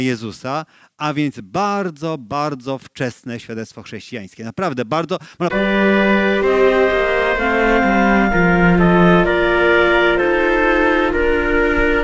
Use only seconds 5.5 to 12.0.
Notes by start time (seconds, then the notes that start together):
5.50 G3 G4 B4 D5
6.42 C4 C5 D#5
6.91 A#3
7.36 A3 C4 F5
7.83 G3
8.30 F3 F4 A#4
8.78 A4 D#5
9.24 A#3 A#4 D5
10.16 D#4 A4 C5
11.12 D4 A#4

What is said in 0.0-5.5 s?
Jezusa, a więc bardzo, bardzo wczesne świadectwo chrześcijańskie. Naprawdę bardzo, można